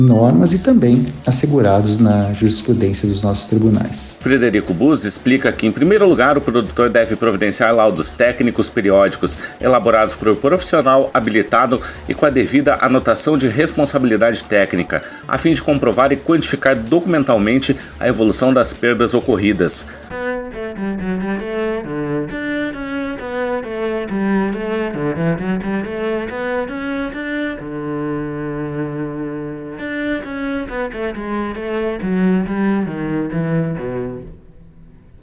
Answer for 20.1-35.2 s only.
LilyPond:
\new Staff \with { instrumentName = "cello" } { \time 4/4 \tempo 4 = 136 b4 a8 g8 fis8 g8 a4 | d4 d'4 cis'4 b4 | a4 g4 a4 d8 e8 | fis8 g8 a4 b4 cis'4 |
d'4 d2.~ | d2 d'4 cis'4 | b8 a8 gis4 a4 fis4 | g4 dis4 e4 b,4 | }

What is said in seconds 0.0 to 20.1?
normas e também assegurados na jurisprudência dos nossos tribunais. Frederico Bus explica que, em primeiro lugar, o produtor deve providenciar laudos técnicos periódicos elaborados por profissional habilitado e com a devida anotação de responsabilidade técnica, a fim de comprovar e quantificar documentalmente a evolução das perdas ocorridas.